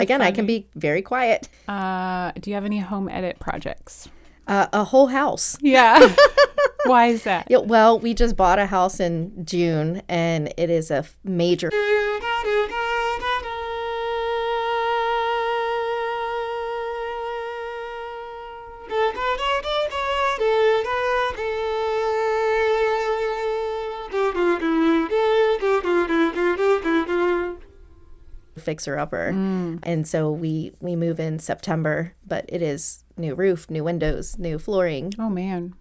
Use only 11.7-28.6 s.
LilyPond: \new Staff \with { instrumentName = "violin" } { \time 4/4 \tempo 4 = 121 gis'4 ais'8 gis'8 ais'4 b'8 ais'8~ | ais'1~ | ais'1~ | ais'2~ ais'8 a'8 b'8 cis''8 |
d''8 cis''4 a'4 b'4 a'8~ | a'1~ | a'4 g'8 f'8 e'4 a'4 | g'8 f'8 e'8 f'8 g'8 e'8 f'4 | }